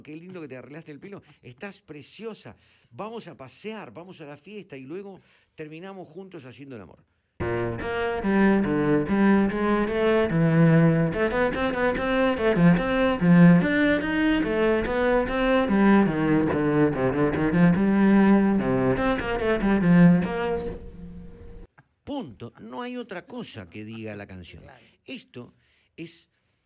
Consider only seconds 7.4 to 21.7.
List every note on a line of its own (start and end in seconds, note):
7.40 7.79 A#2
7.81 8.22 A#3
8.22 8.64 G3
8.64 9.06 D3
9.08 9.50 G3
9.50 9.88 G#3
9.88 10.29 A3
10.30 11.12 E3
11.13 11.31 A3
11.31 11.51 B3
11.55 11.74 C4
11.74 11.94 B3
11.97 12.37 C4
12.37 12.56 A3
12.56 12.76 F3
12.77 13.19 C4
13.20 13.61 F3
13.61 14.01 D4
14.01 14.42 D#4
14.43 14.84 A3
14.85 15.27 B3
15.28 15.68 C4
15.68 16.06 G3
16.06 16.47 D#3
16.52 16.94 D3
16.94 17.13 C3
17.13 17.33 D3
17.35 17.53 D#3
17.53 17.73 F3
17.76 18.58 G3
18.58 18.97 C3
18.97 19.18 C4
19.19 19.39 A#3
19.39 19.60 A3
19.61 19.81 G3
19.81 20.22 F3
20.24 20.65 A#3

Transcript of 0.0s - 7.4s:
Qué lindo que te arreglaste el pelo. Estás preciosa. Vamos a pasear, vamos a la fiesta y luego terminamos juntos haciendo el amor.